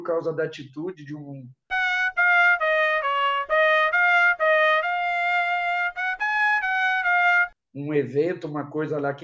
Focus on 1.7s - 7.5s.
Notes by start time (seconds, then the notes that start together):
1.70 F#5
2.16 F5
2.59 D#5
3.02 C#5
3.49 D#5
3.92 F5
4.39 D#5
4.82 F5
5.95 F#5
6.19 G#5
6.61 F#5
7.03 F5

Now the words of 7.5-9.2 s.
um evento, uma coisa lá que